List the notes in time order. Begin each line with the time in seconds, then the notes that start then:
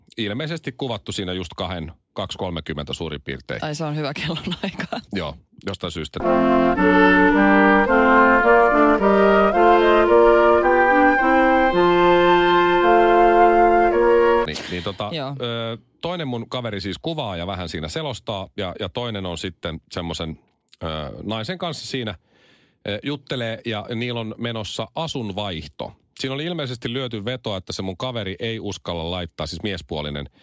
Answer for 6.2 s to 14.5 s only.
6.20 F2 A3 C4 F4
6.75 F#3 D4 A4
7.31 G3 G4 A#4
7.85 A3 C4 F4 C5
8.40 A#3 D5
8.71 A3 D4
8.98 G3 G4 A#4 D#5
9.51 A3 F4 C5 F5
9.79 D#5
10.06 A#3 A#4 D5
10.61 B3 G4 G5
10.89 D4
11.16 C4 E4 C5
11.70 F3 F4 A5
12.81 A3 F5
13.91 A#3 A#4 C#5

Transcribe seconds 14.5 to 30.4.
Niin, niin tota, ö, toinen mun kaveri siis kuvaa ja vähän siinä selostaa. Ja, ja toinen on sitten semmoisen naisen kanssa siinä ö, juttelee ja niillä on menossa asunvaihto. Siinä oli ilmeisesti lyöty vetoa, että se mun kaveri ei uskalla laittaa, siis miespuolinen,